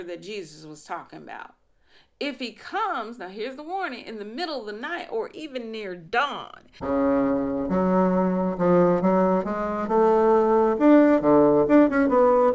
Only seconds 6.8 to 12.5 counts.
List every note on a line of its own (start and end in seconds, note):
6.81 7.68 C#3
7.68 8.56 F#3
8.57 9.01 F3
9.01 9.44 F#3
9.44 9.88 G#3
9.88 10.76 A3
10.79 11.21 D4
11.21 11.65 D3
11.67 11.89 D4
11.89 12.08 C#4
12.08 12.52 B3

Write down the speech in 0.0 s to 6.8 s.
that Jesus was talking about. If he comes, now here's the warning, in the middle of the night or even near dawn